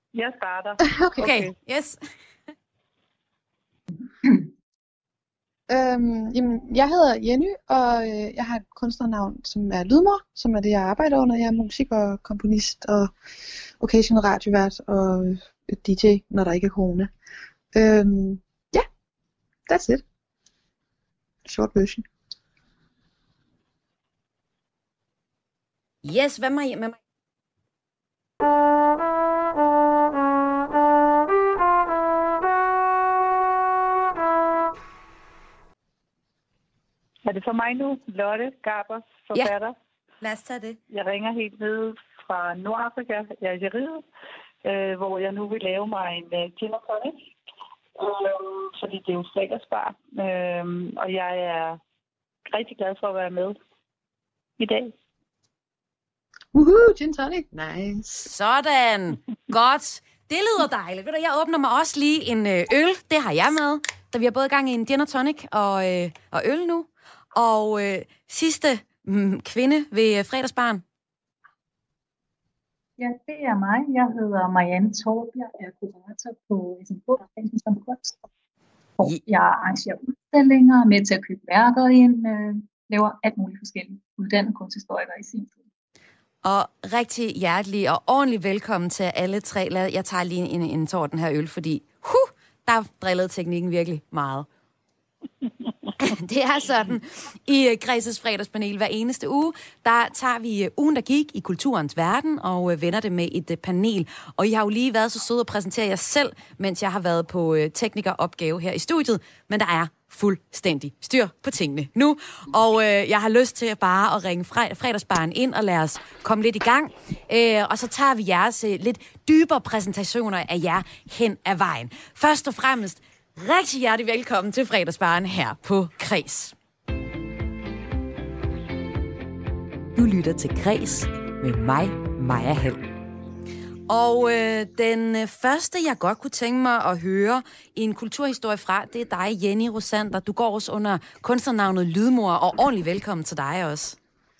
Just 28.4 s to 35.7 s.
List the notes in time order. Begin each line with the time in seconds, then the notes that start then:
28.40 D4
28.97 E4
29.55 D4
30.12 C#4
30.72 D4
31.27 G4
31.58 F4
31.87 E4
32.42 F#4
34.15 E4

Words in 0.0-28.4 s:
Jeg starter. okay. okay, yes. øhm, jamen, jeg hedder Jenny, og øh, jeg har et kunstnernavn, som er Lydmor, som er det, jeg arbejder under. Jeg er musik og komponist og occasional radiovært og øh, DJ, når der ikke er corona. Øhm, ja, yeah, that's it. Short version. Yes, hvad med, med